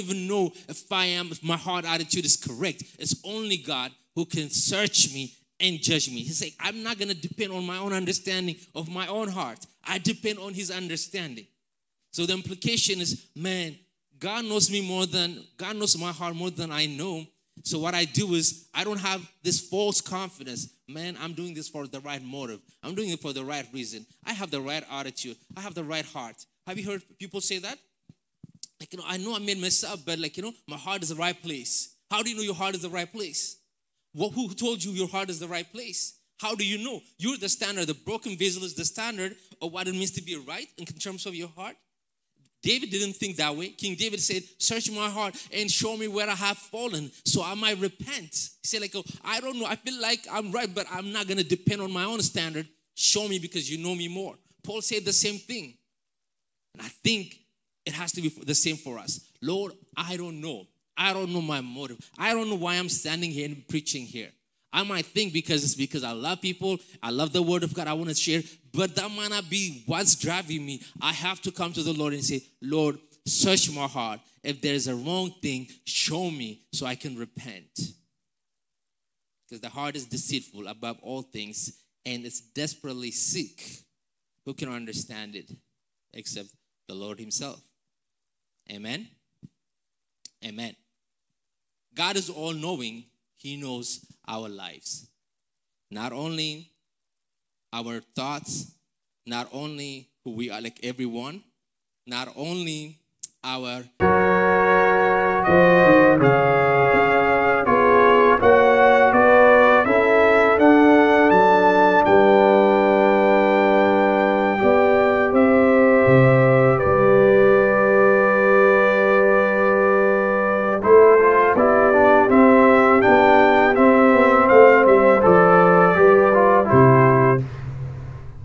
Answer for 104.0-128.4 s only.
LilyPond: <<
  \new Staff \with { instrumentName = "trumpet" } { \time 4/4 \tempo 4 = 82 cis''2 dis''4 f''4~ | f''4 cis''4 fis''4 d''4 | e''4 fis''4 a''4 g''4~ | g''2.~ g''8 e''8~ |
e''4. d''2~ d''8~ | d''2. c''4 | d''4 e''4 g''4 e''4 | f''8 e''8 d''2 c''4 | }
  \new Staff \with { instrumentName = "horn" } { \time 4/4 ais'2 c''4 cis''4~ | cis''4 gis'4 cis''4 b'4 | a'2. b'4~ | b'2~ b'8 d''4 c''8~ |
c''4. b'2~ b'8~ | b'2. a'4 | g'1 | c''2 b'4 g'4 | }
  \new Staff \with { instrumentName = "trombone" } { \time 4/4 fis'2. gis'4~ | gis'4 f'4 fis'2 | e'4 d'2.~ | d'2~ d'8 g'4.~ |
g'1~ | g'2. e'8 f'8 | e'8 d'8 c'4 d'4 c'4~ | c'4 a'4 g'8 f'8 e'4 | }
  \new Staff \with { instrumentName = "tuba" } { \time 4/4 fis2 f8 dis8 cis4 | cis'4 b4 ais4 b4 | cis'4 d'4 fis4 g4~ | g2~ g8 b4 c'8~ |
c'8 c4 g2~ g8~ | g2. a4 | b4 c'4 b4 c'8 b8 | a8 g8 f4 g4 c4 | }
>>